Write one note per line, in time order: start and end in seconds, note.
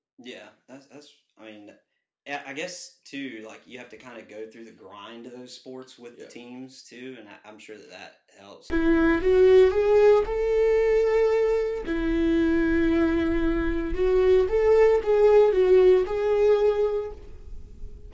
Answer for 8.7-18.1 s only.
8.70 9.21 E4
9.21 9.70 F#4
9.70 10.23 G#4
10.26 11.83 A4
11.85 13.94 E4
13.94 14.47 F#4
14.48 15.01 A4
15.03 15.52 G#4
15.52 16.04 F#4
16.05 17.11 G#4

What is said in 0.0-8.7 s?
Yeah, that's that's. I mean, I guess too. Like you have to kind of go through the grind of those sports with Yeah. the teams too, and I, I'm sure that that helps.